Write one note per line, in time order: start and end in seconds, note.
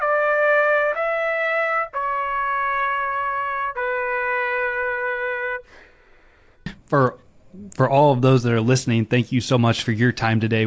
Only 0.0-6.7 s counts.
0.00 0.94 D5
0.95 1.88 E5
1.93 3.75 C#5
3.75 5.62 B4